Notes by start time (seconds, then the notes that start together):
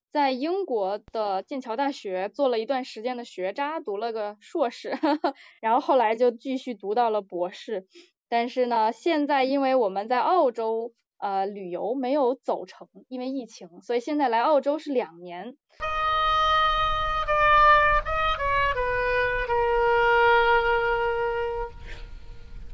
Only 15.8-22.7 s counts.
15.80 D#5
17.26 D5
18.05 D#5
18.38 C#5
18.75 B4
19.48 A#4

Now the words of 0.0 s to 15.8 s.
在英国的剑桥大学做了一段时间的学渣，读了个硕士，然后后来就继续读到了博士。但是呢，现在因为我们在澳洲。呃，旅游没有走成，因为疫情，所以现在来澳洲是两年。